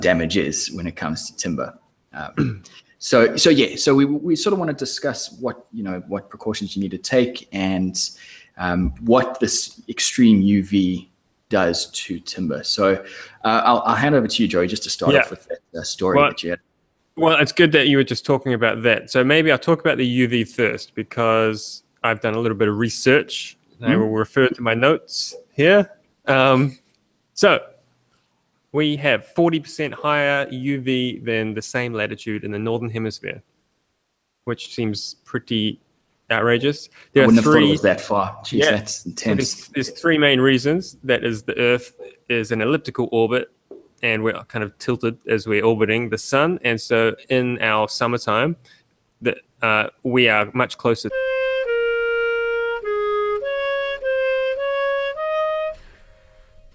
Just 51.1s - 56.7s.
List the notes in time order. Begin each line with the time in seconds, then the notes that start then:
51.10 C5
51.65 A#4
52.82 G#4
53.41 C#5
54.01 C5
54.56 C#5
55.15 D#5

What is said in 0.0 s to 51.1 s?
damage is when it comes to timber. Um, so so yeah, so we we sort of want to discuss what you know what precautions you need to take and um, what this extreme UV does to timber. So uh, I'll, I'll hand over to you, Joey, just to start Yeah. off with that uh, story Well, that you had. well, it's good that you were just talking about that. So maybe I'll talk about the UV first because I've done a little bit of research. I Mhm. will refer to my notes here. Um, so we have 40% higher UV than the same latitude in the northern hemisphere, which seems pretty outrageous. I There are wouldn't have thought it was that far. Jeez, Yeah. that's So intense. there's, there's three main reasons. That is, the Earth is an elliptical orbit, and we're kind of tilted as we're orbiting the sun. And so, in our summertime, that uh, we are much closer